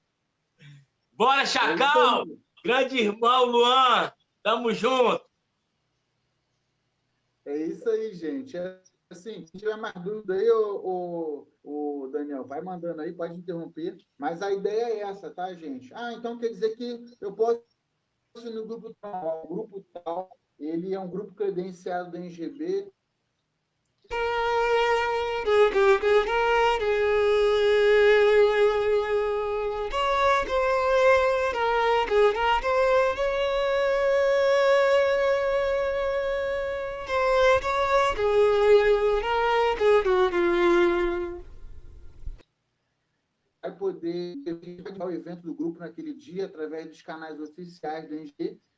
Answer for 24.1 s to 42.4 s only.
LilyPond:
\new Staff \with { instrumentName = "violin" } { \time 4/4 \tempo 4 = 111 ais'2~ ais'8 gis'8 g'8 gis'8 | ais'4 gis'2.~ | gis'2~ gis'8. cis''4 c''16~ | c''4.~ c''16 ais'4 gis'8 ais'8 c''16~ |
c''8. cis''2.~ cis''16~ | cis''1 | c''4 cis''4 gis'2 | ais'4 gis'8 fis'8 f'2 | }